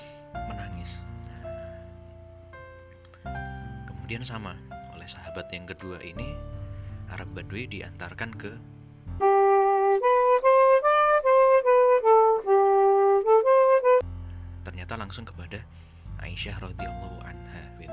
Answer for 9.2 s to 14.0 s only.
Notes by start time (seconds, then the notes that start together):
9.20 G4
10.00 B4
10.42 C5
10.81 D5
11.22 C5
11.62 B4
12.01 A4
12.43 G4
13.23 A4
13.42 C5
13.81 B4